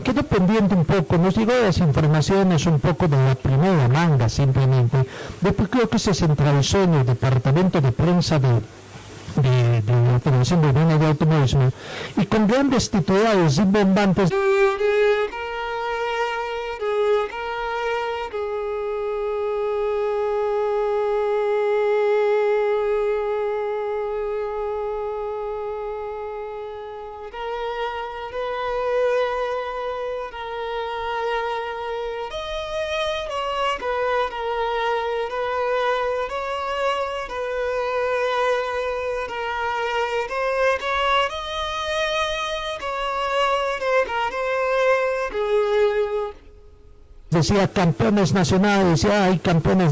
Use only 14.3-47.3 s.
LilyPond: \new Staff \with { instrumentName = "violin" } { \time 4/4 \tempo 4 = 60 g'8 gis'8 ais'4. gis'8 ais'4 | gis'1~ | gis'1~ | gis'4 ais'4 b'2 |
ais'2 dis''4 cis''8 b'8 | ais'4 b'4 cis''4 b'4~ | b'4 ais'4 c''8 cis''8 dis''4~ | dis''8 cis''4 c''16 ais'16 c''4 gis'4 | }